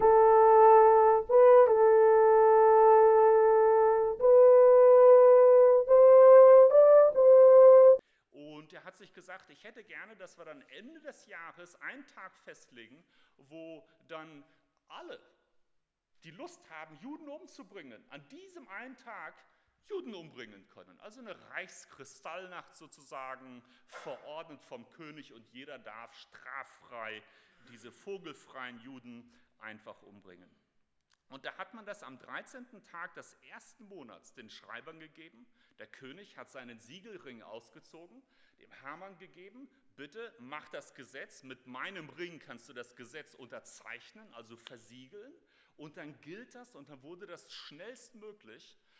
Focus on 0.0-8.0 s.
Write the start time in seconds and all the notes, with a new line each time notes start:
0.00 A4
1.29 B4
1.67 A4
4.19 B4
5.87 C5
6.70 D5
7.14 C5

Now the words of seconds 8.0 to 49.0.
Und er hat sich gesagt, ich hätte gerne, dass wir dann Ende des Jahres einen Tag festlegen, wo dann alle, die Lust haben, Juden umzubringen, an diesem einen Tag Juden umbringen können. Also eine Reichskristallnacht sozusagen, verordnet vom König und jeder darf straffrei diese vogelfreien Juden einfach umbringen. Und da hat man das am 13. Tag des ersten Monats den Schreibern gegeben. Der König hat seinen Siegelring ausgezogen, dem Hermann gegeben, bitte mach das Gesetz, mit meinem Ring kannst du das Gesetz unterzeichnen, also versiegeln. Und dann gilt das und dann wurde das schnellstmöglich